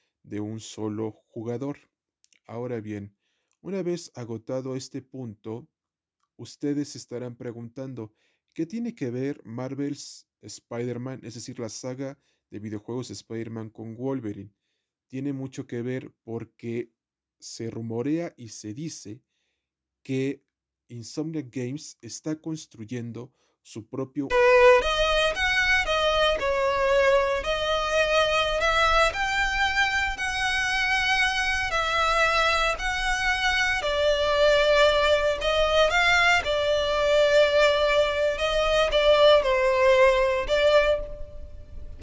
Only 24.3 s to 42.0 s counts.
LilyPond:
\new Staff \with { instrumentName = "violin" } { \time 4/4 \tempo 4 = 115 b'4 dis''4 fis''4 dis''4 | cis''2 dis''2~ | dis''16 e''4 g''2 fis''8.~ | fis''2~ fis''16 e''4.~ e''16~ |
e''16 fis''2 d''4.~ d''16~ | d''4~ d''16 dis''4 f''4 d''8.~ | d''2. dis''4 | d''4 c''2 d''4 | }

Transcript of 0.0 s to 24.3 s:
de un solo jugador. Ahora bien, una vez agotado este punto, ustedes estarán preguntando, ¿qué tiene que ver Marvel's Spider-Man, es decir, la saga de videojuegos Spider-Man con Wolverine? Tiene mucho que ver porque se rumorea y se dice que Insomnia Games está construyendo su propio